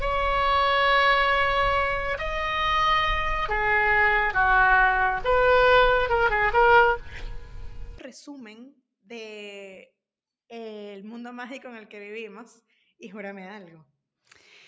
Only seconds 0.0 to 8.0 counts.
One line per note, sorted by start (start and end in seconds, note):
0.00 2.17 C#5
2.18 3.49 D#5
3.49 4.33 G#4
4.33 5.20 F#4
5.24 6.09 B4
6.09 6.30 A#4
6.30 6.51 G#4
6.53 6.96 A#4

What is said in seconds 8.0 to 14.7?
resumen de el mundo mágico en el que vivimos y júrame algo.